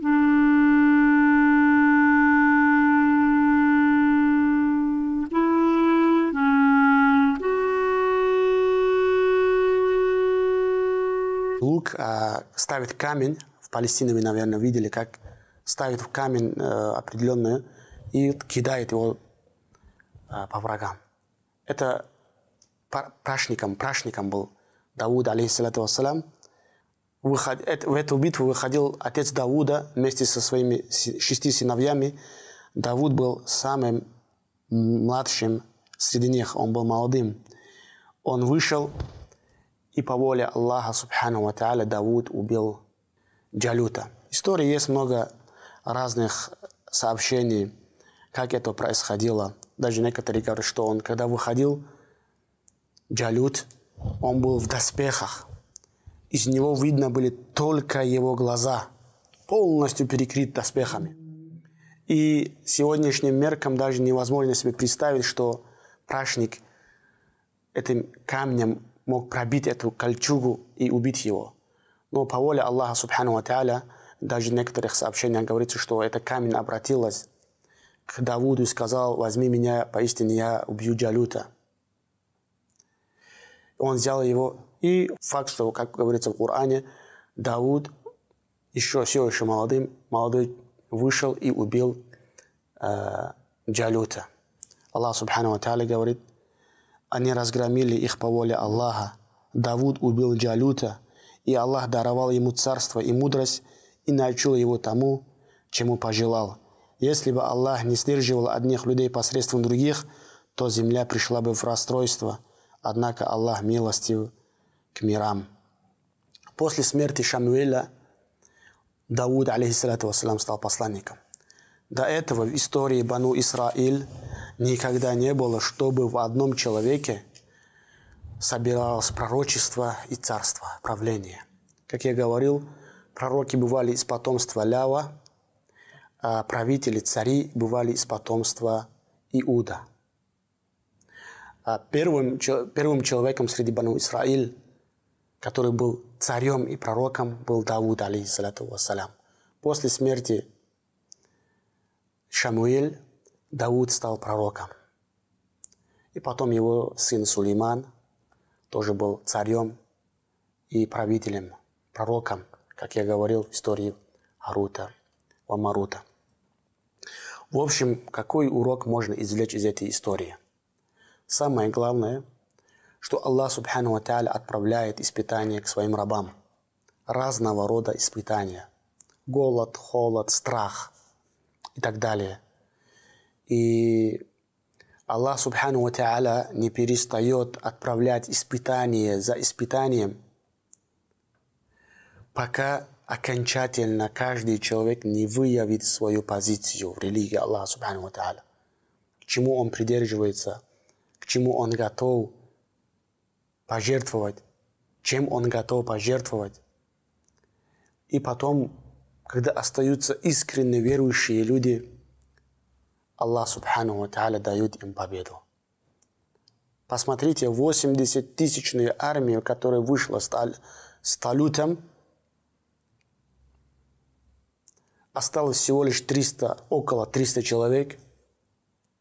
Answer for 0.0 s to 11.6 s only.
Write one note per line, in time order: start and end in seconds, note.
0.00 5.26 D4
5.31 6.32 E4
6.32 7.37 C#4
7.39 11.60 F#4